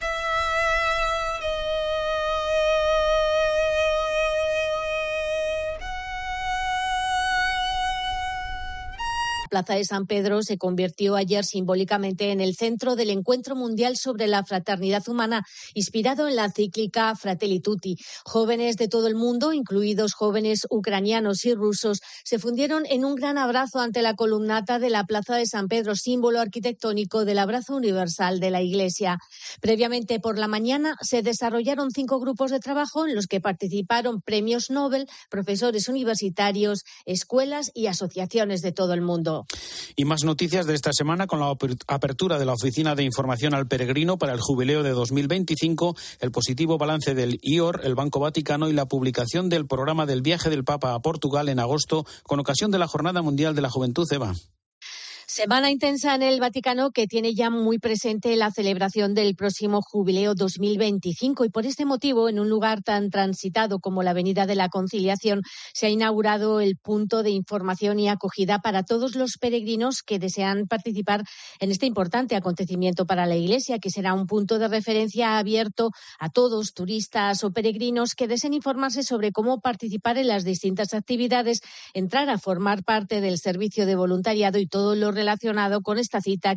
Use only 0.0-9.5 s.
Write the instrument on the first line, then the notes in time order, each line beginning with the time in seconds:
violin
0.01 E5
1.40 D#5
5.80 F#5
8.98 A#5